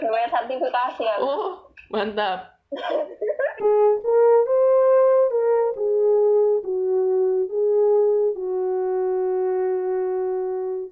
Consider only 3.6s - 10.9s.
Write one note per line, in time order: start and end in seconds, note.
3.60 4.01 G#4
4.03 4.46 A#4
4.46 5.30 C5
5.30 5.73 A#4
5.76 6.62 G#4
6.63 7.49 F#4
7.49 8.35 G#4
8.35 10.91 F#4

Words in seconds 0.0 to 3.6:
duwe sertifikasi ya. Oh, mantap.